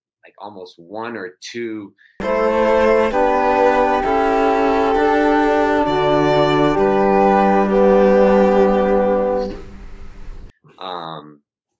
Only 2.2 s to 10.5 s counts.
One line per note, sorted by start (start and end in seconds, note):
2.20 3.11 A3
2.20 3.12 E4
2.20 3.11 A4
2.20 3.11 C5
3.11 4.02 B3
3.11 4.03 D4
3.11 5.84 G4
3.11 4.02 B4
4.04 4.95 C#4
4.04 4.95 E4
4.04 5.86 A4
4.95 5.86 D4
4.95 7.68 D4
5.84 6.77 D3
5.84 6.73 F#4
5.84 6.77 D5
6.73 9.50 G3
6.73 7.64 G4
6.73 7.68 B4
7.64 9.50 B3
7.64 9.46 D4
7.64 9.50 G4